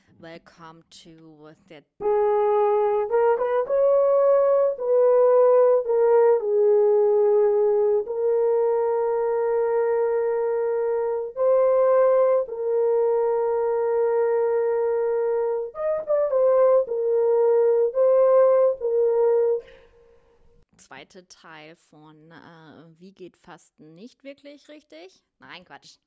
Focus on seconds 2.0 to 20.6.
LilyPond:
\new Staff \with { instrumentName = "horn" } { \time 4/4 \tempo 4 = 109 gis'2 ais'8 b'8 cis''4~ | cis''4 b'2 ais'4 | gis'2. ais'4~ | ais'1~ |
ais'4 c''2 ais'4~ | ais'1~ | ais'4 dis''8 d''8 c''4 ais'4~ | ais'4 c''4. ais'4. | }